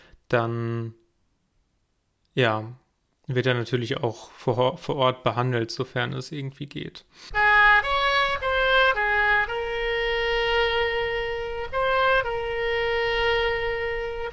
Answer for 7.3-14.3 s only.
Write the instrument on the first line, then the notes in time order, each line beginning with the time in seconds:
oboe
7.34 G#4
7.83 C#5
8.41 C5
8.94 G#4
9.47 A#4
11.72 C5
12.24 A#4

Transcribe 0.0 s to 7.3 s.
dann ja, wird er natürlich auch vor, vor Ort behandelt, sofern es irgendwie geht.